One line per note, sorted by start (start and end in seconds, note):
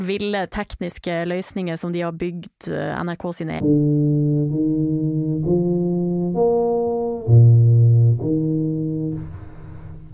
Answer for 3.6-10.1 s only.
3.60 4.50 D3
4.50 5.42 D#3
5.45 6.34 F3
6.34 7.26 A#3
7.26 8.19 A#2
8.21 9.13 D#3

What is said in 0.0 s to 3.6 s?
ville tekniske løsninger som de har bygd, NRK sine